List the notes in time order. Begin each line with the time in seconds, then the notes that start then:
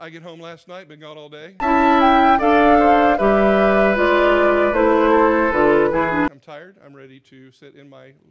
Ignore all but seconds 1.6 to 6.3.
1.60 C#4 E4 E5 A5
2.00 G5
2.38 D4 A4 D5 F5
2.79 C5
3.17 G3 G4 B4 E5
3.95 G#3 F4 D5
4.72 A3 E4 C5
5.10 A4
5.52 D3 F4 B4
5.91 E3 E4 G#4
6.11 D4